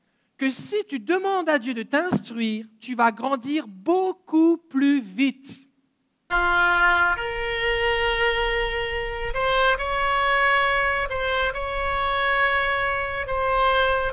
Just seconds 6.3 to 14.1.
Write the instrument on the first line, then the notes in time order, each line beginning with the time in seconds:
oboe
6.30 F4
7.16 A#4
9.34 C5
9.77 C#5
11.09 C5
11.53 C#5
13.26 C5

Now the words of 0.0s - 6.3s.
que si tu demandes à Dieu de t'instruire, tu vas grandir beaucoup plus vite.